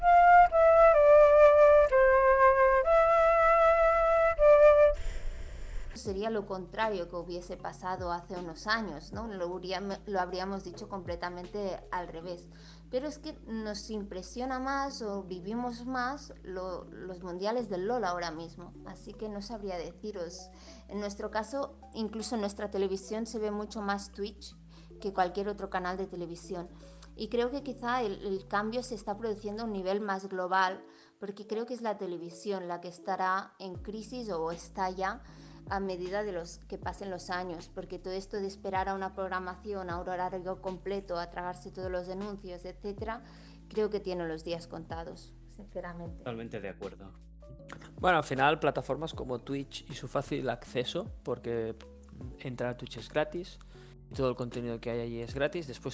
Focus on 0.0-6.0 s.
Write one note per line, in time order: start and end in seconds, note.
0.00 0.47 F5
0.51 0.93 E5
0.93 1.88 D5
1.90 2.83 C5
2.83 4.37 E5
4.37 4.96 D5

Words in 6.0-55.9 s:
sería lo contrario que hubiese pasado hace unos años, ¿no? Lo, lo habríamos dicho completamente al revés. Pero es que nos impresiona más o vivimos más lo, los mundiales del LOL ahora mismo. Así que no sabría deciros. En nuestro caso, incluso en nuestra televisión se ve mucho más Twitch que cualquier otro canal de televisión. Y creo que quizá el, el, cambio se está produciendo a un nivel más global, porque creo que es la televisión la que estará en crisis o está ya a medida de los que pasen los años, porque todo esto de esperar a una programación, a un horario completo, a tragarse todos los anuncios, etcétera, creo que tiene los días contados, sinceramente. Totalmente de acuerdo. Bueno, al final plataformas como Twitch y su fácil acceso, porque entrar a Twitch es gratis, todo el contenido que hay allí es gratis, después